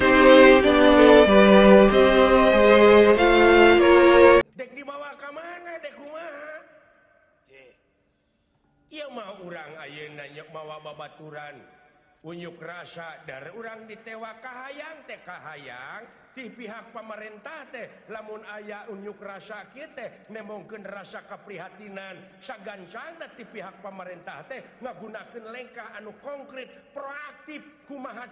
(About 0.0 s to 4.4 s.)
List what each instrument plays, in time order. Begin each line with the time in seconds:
0.00 cello C4, viola D#4, violin G4 C5
0.63 cello B3, viola D4, violin D5
0.96 violin A4
1.25 cello G3, viola G4, violin B4
1.89 cello C4, violin C5 D#5
2.52 cello G#3, viola G#4
3.15 cello A3, viola F4, violin F5
3.76 cello A#3, violin A#4 C#5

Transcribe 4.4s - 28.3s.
Dek dibawa ka mana dek kumaha? Ce ieu mah urang ayeuna nya mawa babaturan. unyuk rasa dari orang teh kahayang di pihak pemerintah teh lamun ayah unyuk rasa kita nemongken rasa keprihatinan sagan ti di pihak pemerintah teh ngagunakeun lengkah anu konkret proaktif kumaha